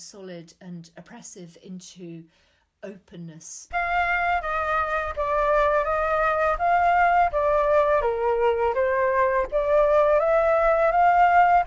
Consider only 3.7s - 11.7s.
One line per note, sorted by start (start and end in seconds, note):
3.72 4.41 F5
4.41 5.14 D#5
5.16 5.84 D5
5.84 6.57 D#5
6.58 7.30 F5
7.31 8.01 D5
8.01 8.73 A#4
8.74 9.46 C5
9.51 10.19 D5
10.19 10.91 E5
10.91 11.63 F5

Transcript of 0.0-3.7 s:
solid and oppressive into openness,